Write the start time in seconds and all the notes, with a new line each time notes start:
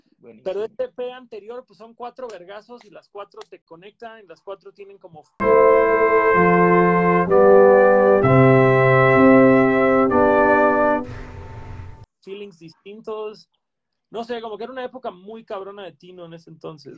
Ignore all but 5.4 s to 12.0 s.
5.40 A3 E4 C5
5.89 A4
6.34 F3 F4
7.26 G3 B3 G4 D5
8.22 C3 C4 E5
9.15 C4
10.09 B3 D4 D5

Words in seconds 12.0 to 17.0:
feelings distintos. No sé, como que era una época muy cabrona de Tino en ese entonces.